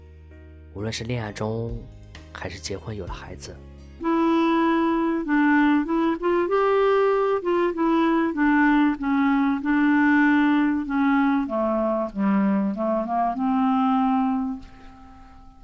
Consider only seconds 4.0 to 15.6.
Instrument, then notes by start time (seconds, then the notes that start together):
clarinet
4.00 E4
5.24 D4
5.85 E4
6.20 F4
6.48 G4
7.42 F4
7.73 E4
8.33 D4
8.98 C#4
9.61 D4
10.86 C#4
11.46 A3
12.12 G3
12.74 A3
13.05 A#3
13.34 C4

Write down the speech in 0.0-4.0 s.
无论是恋爱中，还是结婚有了孩子，